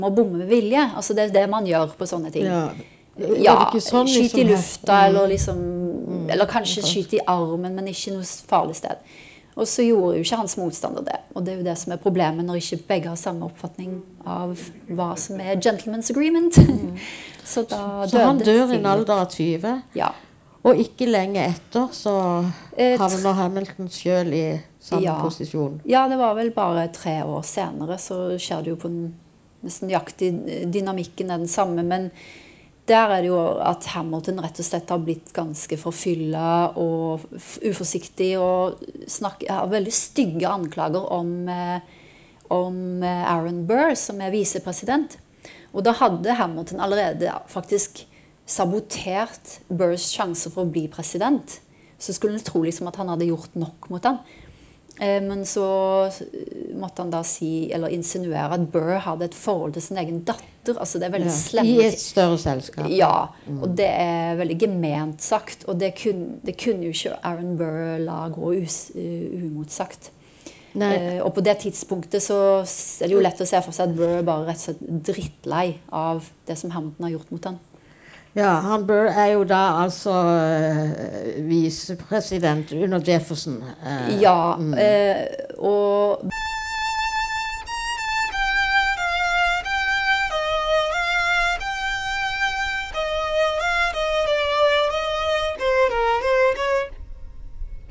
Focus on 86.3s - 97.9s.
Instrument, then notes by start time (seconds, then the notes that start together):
violin
86.30 A5
87.66 A#5
87.97 A5
88.32 G5
88.96 F5
89.64 G5
90.30 D#5
90.92 F5
91.60 G5
92.94 D#5
93.59 F5
93.93 D#5
94.26 D5
94.90 D#5
95.58 C5
95.89 A#4
96.21 C5
96.56 C#5